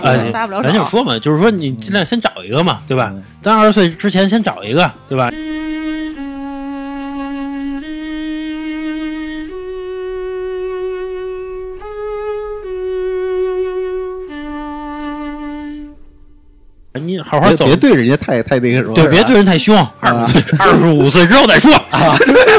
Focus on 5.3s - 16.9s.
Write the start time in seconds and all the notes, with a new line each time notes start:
5.30 D#4
6.15 C#4
7.81 D#4
9.49 F#4
11.80 G#4
12.63 F#4
14.28 D4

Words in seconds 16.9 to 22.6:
你好好走，别别对人家太太那个什么，对，别对人太凶，二十岁二十五岁之后再说。